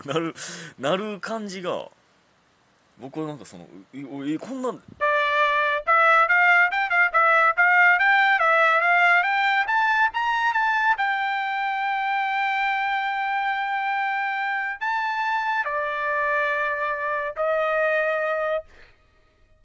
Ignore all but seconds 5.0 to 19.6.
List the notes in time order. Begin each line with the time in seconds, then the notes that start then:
5.00 D5
5.86 E5
6.28 F5
6.71 G5
6.90 F5
7.13 E5
7.56 F5
7.99 G5
8.39 E5
8.81 F5
9.23 G5
9.67 A5
10.13 A#5
10.53 A5
10.97 G5
14.80 A5
15.64 D5
17.36 D#5